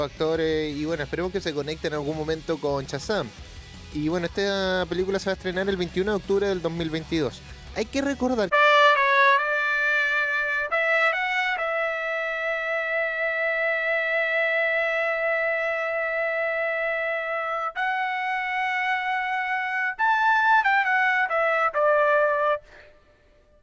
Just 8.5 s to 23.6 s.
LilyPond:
\new Staff \with { instrumentName = "trumpet" } { \time 4/4 \tempo 4 = 136 d''4 cis''4 d''2~ | d''4 e''4 fis''4 e''4~ | e''1~ | e''1~ |
e''1~ | e''4 fis''2.~ | fis''2 a''4. g''8 | fis''4 e''4 d''2 | }